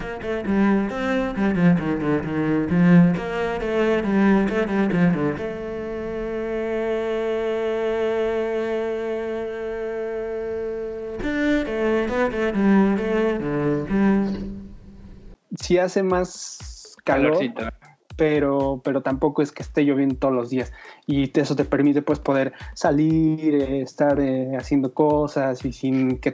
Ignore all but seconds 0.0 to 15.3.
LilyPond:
\new Staff \with { instrumentName = "cello" } { \time 4/4 \tempo 4 = 134 ais8 a8 g4 c'4 g8 f8 | dis8 d8 dis4 f4 ais4 | a4 g4 a8 g8 f8 d8 | a1~ |
a1~ | a1~ | a4 d'4 a4 b8 a8 | g4 a4 d4 g4 | }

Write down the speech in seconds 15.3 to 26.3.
sí hace más calor, Calorcito. Pero, pero tampoco es que esté lloviendo todos los días. Y eso te permite pues poder salir, eh, estar eh, haciendo cosas y sin que